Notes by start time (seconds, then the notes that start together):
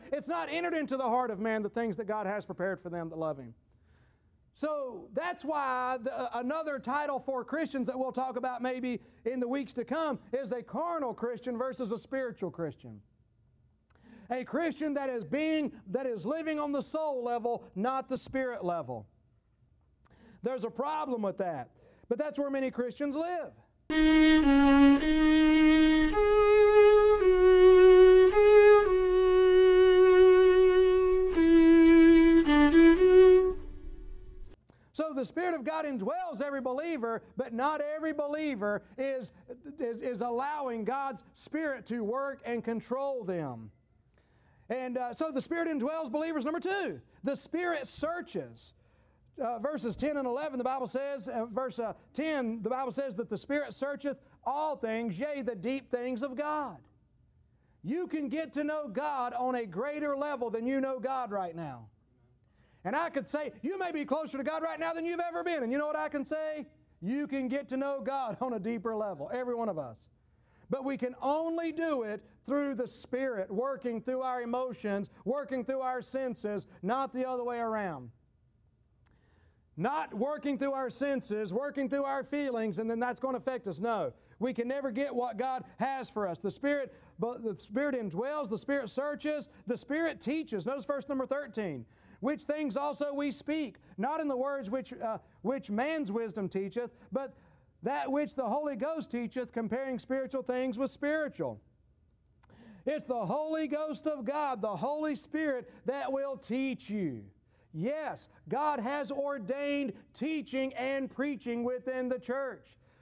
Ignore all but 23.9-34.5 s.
23.90 D#4
24.42 C#4
25.01 D#4
26.12 G#4
27.20 F#4
28.32 G#4
28.85 F#4
31.35 E4
32.45 D4
32.72 E4
32.96 F#4